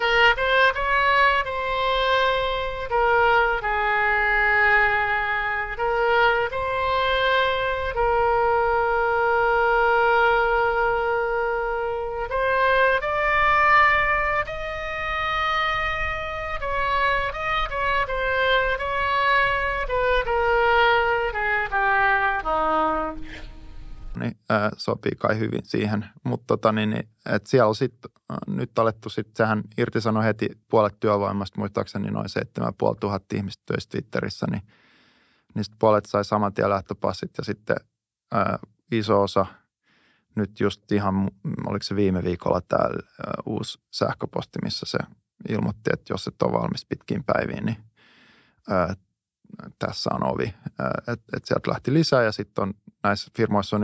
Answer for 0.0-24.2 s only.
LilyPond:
\new Staff \with { instrumentName = "oboe" } { \time 4/4 \tempo 4 = 83 ais'8 c''8 cis''4 c''2 | ais'4 gis'2. | ais'4 c''2 ais'4~ | ais'1~ |
ais'4 c''4 d''2 | dis''2. cis''4 | dis''8 cis''8 c''4 cis''4. b'8 | ais'4. gis'8 g'4 dis'4 | }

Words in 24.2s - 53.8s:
niin sopii kai hyvin siihen. Mutta tota, niin, niin, et siellä on sit, nyt alettu sitten, sehän irtisanoi heti puolet työvoimasta, muistaakseni noin 7500 ihmistä töistä Twitterissä, niin niistä puolet sai saman tien lähtöpassit ja sitten ää, iso osa nyt just ihan, oliko se viime viikolla tämä uusi sähköposti, missä se ilmoitti, että jos et ole valmis pitkiin päiviin, niin ää, tässä on ovi. Että et sieltä lähti lisää ja sitten on näissä firmoissa on